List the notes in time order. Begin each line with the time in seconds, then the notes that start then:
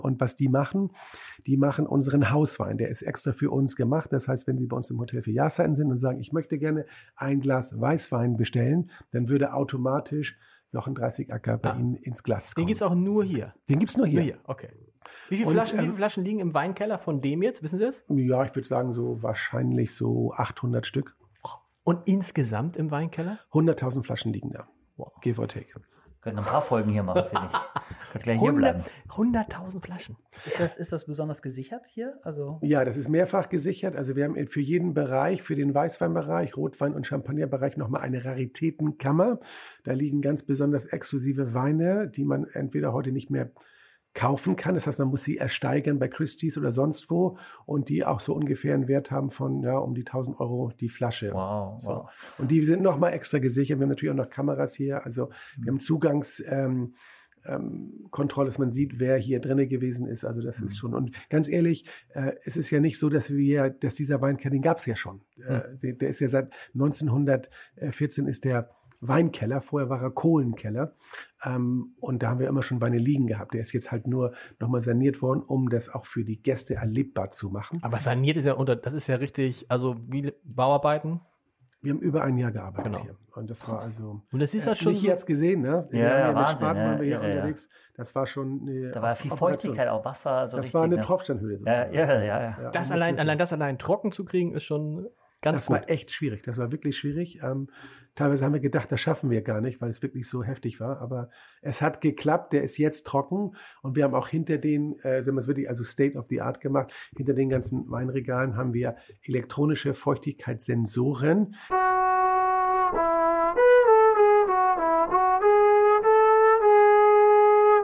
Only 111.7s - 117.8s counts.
111.70 F#4
112.94 E4
113.56 B4
113.85 A4
114.15 G#4
114.47 F#4
114.77 E4
115.10 F#4
115.41 G#4
116.02 A4
116.61 G#4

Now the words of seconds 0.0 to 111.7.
Und was die machen, die machen unseren Hauswein. Der ist extra für uns gemacht. Das heißt, wenn Sie bei uns im Hotel für Jahreszeiten sind und sagen, ich möchte gerne ein Glas Weißwein bestellen, dann würde automatisch Jochen 30 Acker bei ah. Ihnen ins Glas kommen. Den gibt's auch nur hier? Den gibt's nur hier. Nur hier, okay. Wie viele, Flaschen, ähm, wie viele Flaschen liegen im Weinkeller von dem jetzt? Wissen Sie das? Ja, ich würde sagen so wahrscheinlich so 800 Stück. Und insgesamt im Weinkeller? 100.000 Flaschen liegen da. Wow. Give or take. Können ein paar Folgen hier machen, finde ich. Können gleich hier bleiben. 100.000 Flaschen. Ist das, ist das besonders gesichert hier? Also ja, das ist mehrfach gesichert. Also wir haben für jeden Bereich, für den Weißweinbereich, Rotwein- und Champagnerbereich nochmal eine Raritätenkammer. Da liegen ganz besonders exklusive Weine, die man entweder heute nicht mehr kaufen kann. Das heißt, man muss sie ersteigern bei Christie's oder sonst wo und die auch so ungefähr einen Wert haben von ja um die 1000 Euro die Flasche. Wow, so. wow. Und die sind nochmal extra gesichert. Wir haben natürlich auch noch Kameras hier. Also wir haben Zugangs ähm, ähm, Kontrolle, dass man sieht, wer hier drinne gewesen ist. Also das ist schon. Und ganz ehrlich, äh, es ist ja nicht so, dass wir, dass dieser Weinkeller, den gab es ja schon. Äh, der, der ist ja seit 1914 ist der Weinkeller. Vorher war er Kohlenkeller. Ähm, und da haben wir immer schon Weine liegen gehabt. Der ist jetzt halt nur nochmal saniert worden, um das auch für die Gäste erlebbar zu machen. Aber saniert ist ja unter, das ist ja richtig, also wie Bauarbeiten. Wir haben über ein Jahr gearbeitet Genau. hier. Und das war also. Und das ist halt schon Nicht so- jetzt gesehen, ne? Wir Ja, haben ja, mit Wahnsinn, Spaten ja, waren wir hier ja. unterwegs. Das war schon eine Da war viel. Feuchtigkeit, auch Wasser. So Das richtig, war eine ne? Tropfsteinhöhle Ja, sozusagen. ja, ja, ja. Ja, Das allein, das- allein das allein trocken zu kriegen, ist schon ganz Das gut. war echt schwierig. Das war wirklich schwierig. Ähm, teilweise haben wir gedacht, das schaffen wir gar nicht, weil es wirklich so heftig war. Aber es hat geklappt. Der ist jetzt trocken. Und wir haben auch hinter den, äh, wenn man es wirklich also State of the Art gemacht, hinter den ganzen Weinregalen haben wir elektronische Feuchtigkeitssensoren,